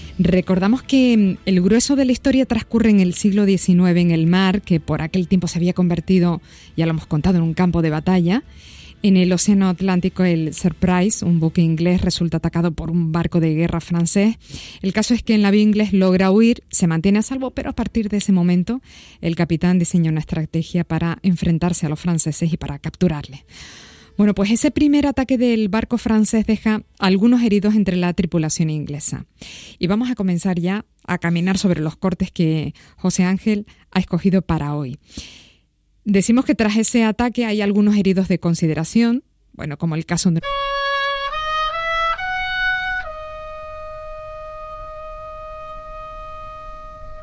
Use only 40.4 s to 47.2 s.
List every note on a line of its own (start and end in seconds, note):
40.42 41.31 C#5
41.31 41.72 D#5
41.72 42.16 E5
42.17 43.04 F#5
43.04 47.22 D#5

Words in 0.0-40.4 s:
Recordamos que mm, el grueso de la historia transcurre en el siglo XIX en el mar, que por aquel tiempo se había convertido, ya lo hemos contado, en un campo de batalla. En el Océano Atlántico, el Surprise, un buque inglés, resulta atacado por un barco de guerra francés. El caso es que el navío inglés logra huir, se mantiene a salvo, pero a partir de ese momento el capitán diseña una estrategia para enfrentarse a los franceses y para capturarles. Bueno, pues ese primer ataque del barco francés deja algunos heridos entre la tripulación inglesa. Y vamos a comenzar ya a caminar sobre los cortes que José Ángel ha escogido para hoy. Decimos que tras ese ataque hay algunos heridos de consideración, bueno, como el caso de